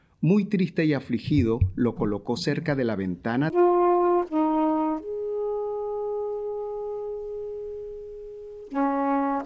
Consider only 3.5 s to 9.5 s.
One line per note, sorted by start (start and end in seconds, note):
3.50 4.24 F4
4.27 4.99 D#4
4.99 8.68 G#4
8.68 9.42 C#4